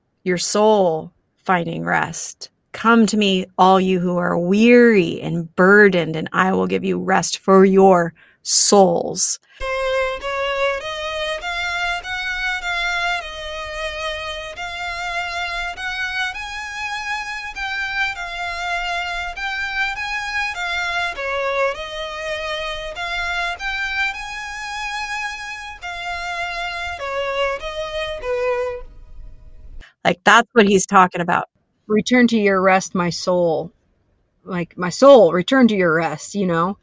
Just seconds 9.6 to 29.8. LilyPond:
\new Staff \with { instrumentName = "violin" } { \time 4/4 \tempo 4 = 100 c''4 cis''4 dis''4 f''4 | fis''4 f''4 dis''2~ | dis''16 f''2 fis''4 gis''8.~ | gis''4~ gis''16 g''4 f''4.~ f''16~ |
f''16 g''4 gis''4 f''4 cis''8.~ | cis''16 dis''2 f''4 g''8.~ | g''16 gis''2~ gis''8. f''4~ | f''4 cis''4 dis''4 b'4 | }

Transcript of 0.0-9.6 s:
your soul finding rest come to me all you who are weary and burdened and i will give you rest for your souls